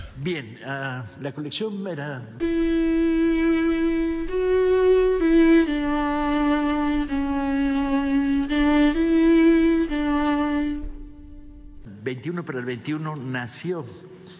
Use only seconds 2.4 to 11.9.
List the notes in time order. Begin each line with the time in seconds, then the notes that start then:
2.40 E4
4.28 F#4
5.20 E4
5.66 D4
7.08 C#4
8.49 D4
8.94 E4
9.89 D4